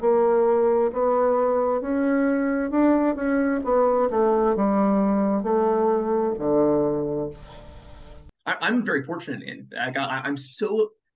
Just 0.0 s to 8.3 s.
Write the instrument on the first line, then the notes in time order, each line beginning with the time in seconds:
bassoon
0.00 A#3
0.92 B3
1.81 C#4
2.70 D4
3.15 C#4
3.64 B3
4.10 A3
4.55 G3
5.43 A3
6.38 D3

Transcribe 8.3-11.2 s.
I, am very fortunate in. I I'm so.